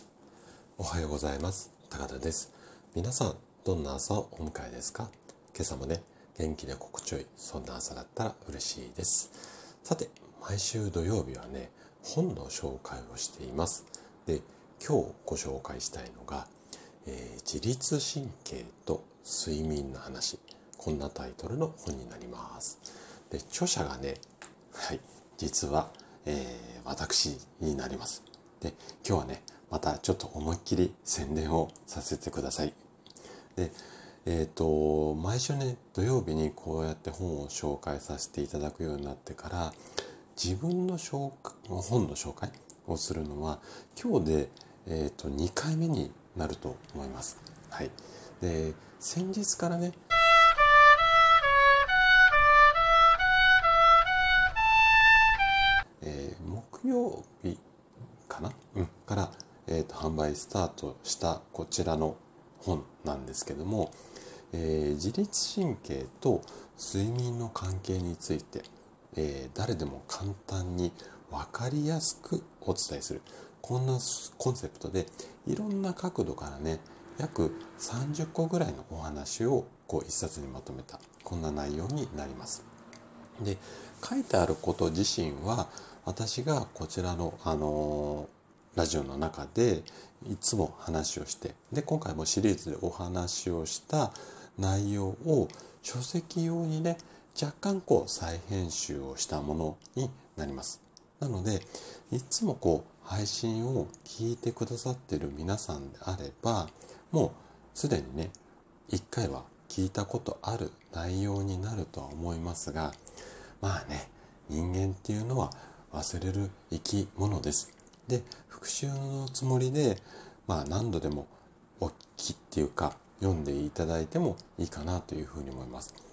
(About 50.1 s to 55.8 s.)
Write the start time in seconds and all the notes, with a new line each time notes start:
50.10 E5
50.57 D5
50.97 E5
51.41 C#5
51.88 F#5
52.31 D5
52.74 E5
53.18 F#5
53.62 E5
54.05 F#5
54.55 A5
55.38 G5